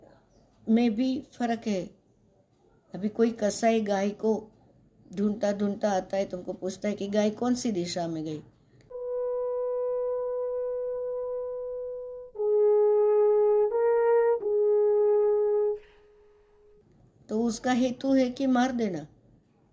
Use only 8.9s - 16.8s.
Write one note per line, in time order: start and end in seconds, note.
8.90 12.35 B4
12.35 13.71 G#4
13.71 14.40 A#4
14.40 15.78 G#4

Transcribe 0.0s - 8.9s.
में भी फ़र्क है। अभी कोई कसाई गाय को ढूंढता ढूंढता आता है, तुमको पूछता है कि गाय कौन सी दिशा में गई?